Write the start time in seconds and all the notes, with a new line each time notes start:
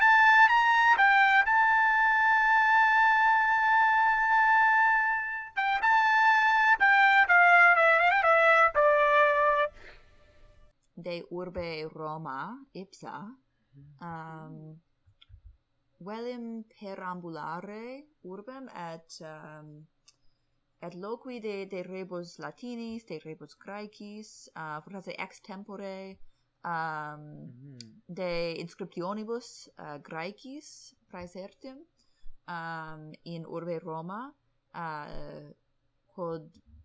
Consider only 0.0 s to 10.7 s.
0.00 A5
0.48 A#5
0.97 G5
1.45 A5
5.56 G5
5.82 A5
6.79 G5
7.28 F5
7.76 E5
7.99 F5
8.11 G5
8.22 E5
8.74 D5